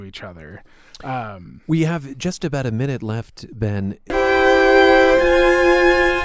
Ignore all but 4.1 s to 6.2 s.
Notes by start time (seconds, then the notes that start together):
4.10 E4 G4 C5 G5
5.18 F4 G#5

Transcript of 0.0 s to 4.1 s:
each other. Um, we have just about a minute left, Ben.